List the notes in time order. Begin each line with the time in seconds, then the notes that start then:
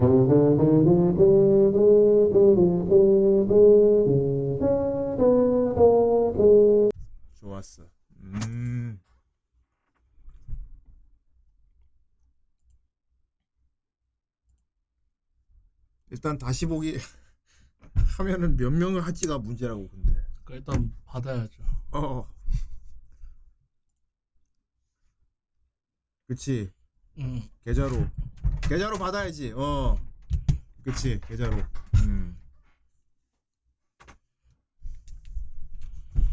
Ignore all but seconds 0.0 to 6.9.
0.00 C3
0.28 D3
0.58 D#3
0.85 F3
1.17 G3
1.73 G#3
2.32 G3
2.55 F3
2.89 G3
3.48 G#3
4.06 C#3
4.60 C#4
5.18 B3
5.76 A#3
6.37 G#3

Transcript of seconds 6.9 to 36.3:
좋았어. 음. 일단 다시 보기 하면은 몇 명을 할지가 문제라고 근데. 그러니까 일단 받아야죠 어. 그치. 음. 계좌로. 계좌로 받아야지. 어. 그치. 계좌로. 음.